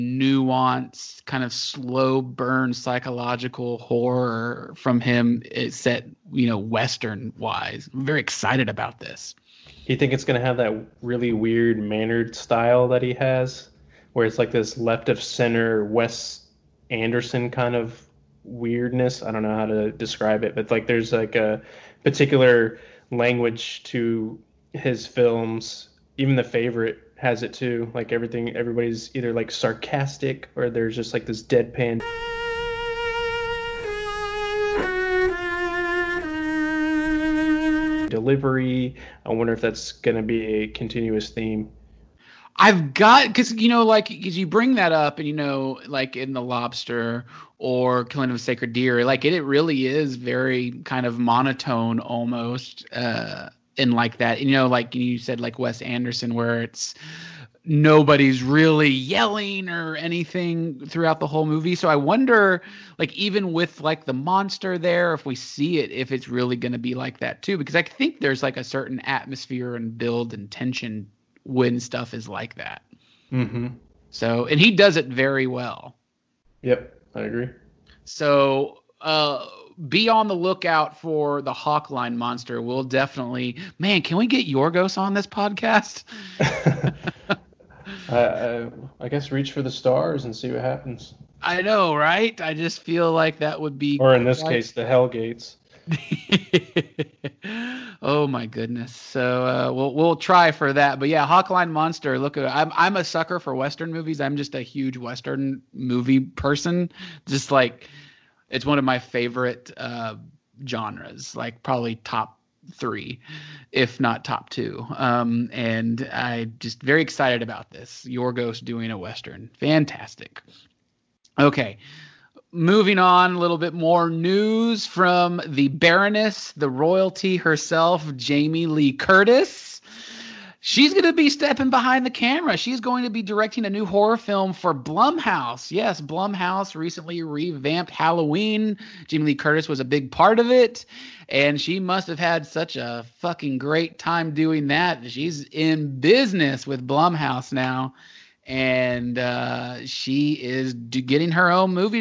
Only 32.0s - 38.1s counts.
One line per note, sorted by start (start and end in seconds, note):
32.00 33.84 A#4
33.84 34.77 G#4
34.83 35.29 F#4
35.29 36.21 F4
36.21 38.08 D#4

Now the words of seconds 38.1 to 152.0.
delivery. I wonder if that's gonna be a continuous theme. I've got because you know like because you bring that up and you know like in the lobster or killing of a sacred deer like it, it really is very kind of monotone almost uh in like that you know like you said like Wes Anderson where it's nobody's really yelling or anything throughout the whole movie so I wonder like even with like the monster there if we see it if it's really going to be like that too because I think there's like a certain atmosphere and build and tension when stuff is like that. Mm-hmm. So, and he does it very well. Yep, I agree. So, uh, be on the lookout for the Hawkline monster. We'll definitely, man, can we get Yorgos on this podcast? I, I, I guess reach for the stars and see what happens. I know, right? I just feel like that would be, or in this case, the Hell Gates. oh my goodness. So uh, we'll we'll try for that. But yeah, Hawkline Monster. Look, I'm I'm a sucker for Western movies. I'm just a huge Western movie person. Just like it's one of my favorite uh, genres. Like probably top three, if not top two. Um, and I just very excited about this. Yorgos doing a Western. Fantastic. Okay moving on, a little bit more news from the Baroness, the royalty herself, Jamie Lee Curtis. She's going to be stepping behind the camera. She's going to be directing a new horror film for Blumhouse. Yes, Blumhouse recently revamped Halloween. Jamie Lee Curtis was a big part of it, and she must have had such a fucking great time doing that. She's in business with Blumhouse now and uh, she is getting her own movie